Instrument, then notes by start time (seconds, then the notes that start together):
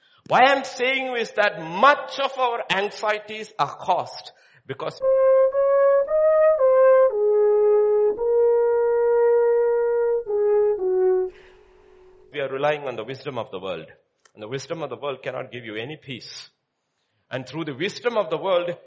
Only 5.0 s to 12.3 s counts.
horn
5.00 C5
5.51 C#5
6.07 D#5
6.58 C5
7.10 G#4
8.17 A#4
10.26 G#4
10.78 F#4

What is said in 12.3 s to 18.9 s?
we are relying on the wisdom of the world. And the wisdom of the world cannot give you any peace. And through the wisdom of the world,